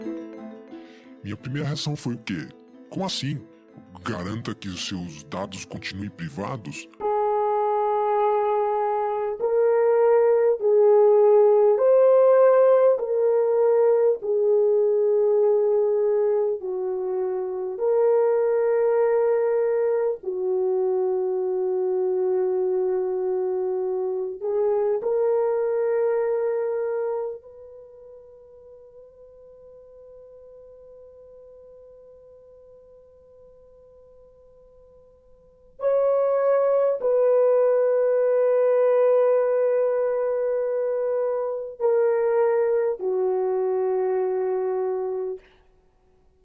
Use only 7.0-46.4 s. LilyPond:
\new Staff \with { instrumentName = "horn" } { \time 4/4 \tempo 4 = 50 gis'2 ais'4 gis'4 | c''4 ais'4 gis'2 | fis'4 ais'2 fis'4~ | fis'2~ fis'8 gis'8 ais'4~ |
ais'4 b'2.~ | b'1 | cis''4 b'2.~ | b'4 ais'4 fis'2 | }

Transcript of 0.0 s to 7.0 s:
Minha primeira reação foi o quê? Como assim? Garanta que os seus dados continuem privados?